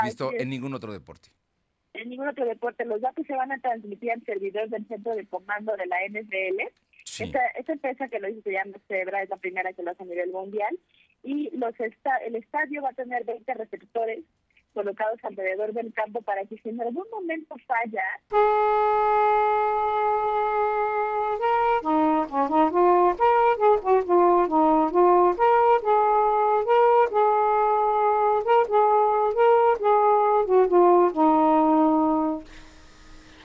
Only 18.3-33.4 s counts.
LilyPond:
\new Staff \with { instrumentName = "saxophone" } { \time 4/4 \tempo 4 = 136 gis'1~ | gis'2. ais'4 | dis'4 cis'8 dis'8 f'4 ais'4 | gis'8 fis'8 f'4 dis'4 f'4 |
ais'4 gis'2 ais'4 | gis'2. ais'8 gis'8~ | gis'4 ais'4 gis'4. fis'8 | f'4 dis'2. | }